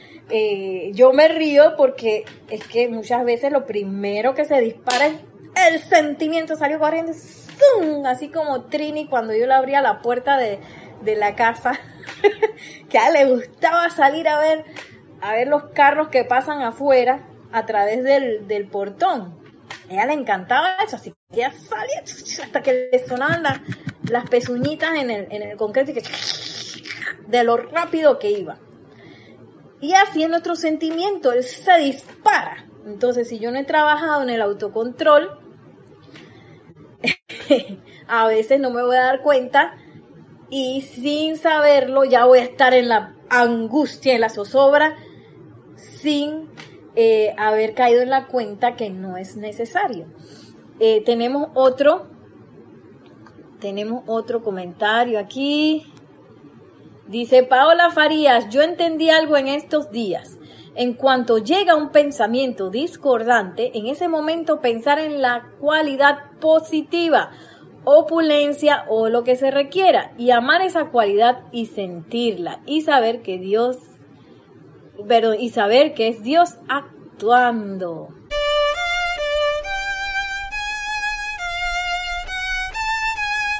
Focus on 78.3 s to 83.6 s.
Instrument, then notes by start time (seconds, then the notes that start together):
violin
78.31 D5
78.74 F5
79.17 D5
79.63 G5
80.50 G#5
81.37 F5
82.27 F#5
82.73 A5
83.16 G#5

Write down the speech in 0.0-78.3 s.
eh, yo me río porque es que muchas veces lo primero que se dispara es el sentimiento, salió corriendo, así como Trini cuando yo le abría la puerta de, la casa, que a él le gustaba salir a ver, a ver los carros que pasan afuera a través del, del portón. A ella le encantaba eso, así que ella salía hasta que le sonaban las, pezuñitas en el, en el concreto y que de lo rápido que iba. Y así en nuestro sentimiento, él se dispara. Entonces, si yo no he trabajado en el autocontrol, a veces no me voy a dar cuenta y sin saberlo ya voy a estar en la angustia, en la zozobra, sin eh, haber caído en la cuenta que no es necesario. Eh, tenemos otro, tenemos otro comentario aquí. Dice Paola Farías, yo entendí algo en estos días. En cuanto llega un pensamiento discordante, en ese momento pensar en la cualidad positiva, opulencia o lo que se requiera y amar esa cualidad y sentirla y saber que Dios, pero y saber que es Dios actuando.